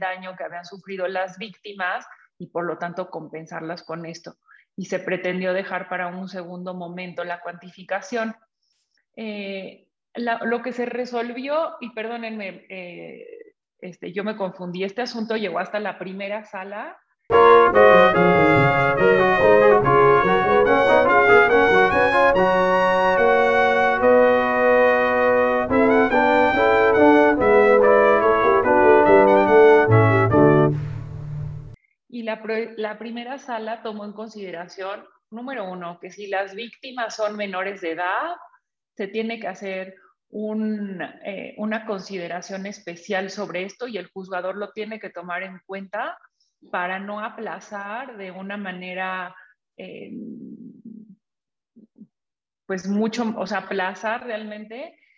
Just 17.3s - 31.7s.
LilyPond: <<
  \new Staff \with { instrumentName = "trumpet" } { \time 4/4 \tempo 4 = 143 cis''4 dis''4 f''2 | dis''2 cis''2 | fis''4 f''4 fis''4 gis''4 | ais''2 fis''2 |
dis''1 | e''8 fis''8 g''2 fis''4 | e''4 d''4 cis''4 b'4 | e''8 fis''16 g''16 fis''4 e''4 d''4 | }
  \new Staff \with { instrumentName = "horn" } { \time 4/4 ais'4 c''4 cis''2~ | cis''4 c''4 gis'4 ais'8 b'8 | cis''4 gis'4 ais'4 b'8 cis''8~ | cis''1 |
b'1 | a'4 b'4 a'2 | b'2 a'8 g'8 fis'4 | b'4 a'4. g'8 fis'4 | }
  \new Staff \with { instrumentName = "trombone" } { \time 4/4 f'4 fis'4 gis'2 | ais'8 fis'8 dis'8 gis'16 fis'16 f'4 fis'4 | cis'8 dis'8 f'8 gis'8 cis'8 fis'4 f'8 | fis'1~ |
fis'1 | e'4 d'4 e'4 d'4 | b4 e'2 d'4~ | d'2 cis'4 a4 | }
  \new Staff \with { instrumentName = "tuba" } { \time 4/4 ais4 gis8 fis8 f8 dis8 cis4 | fis4 gis4 cis4 fis8 gis8 | ais8 b8 cis'8 b8 ais8 fis8 cis'4 | fis2 ais2 |
b1 | c'4 b4 cis'4 d'4 | gis2 a8 ais8 b8 a8 | g4 a4 a,4 d4 | }
>>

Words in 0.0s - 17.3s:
daño que habían sufrido las víctimas y por lo tanto compensarlas con esto. Y se pretendió dejar para un segundo momento la cuantificación. Eh, lo que se resolvió, y perdónenme, eh, este, yo me confundí, este asunto llegó hasta la primera sala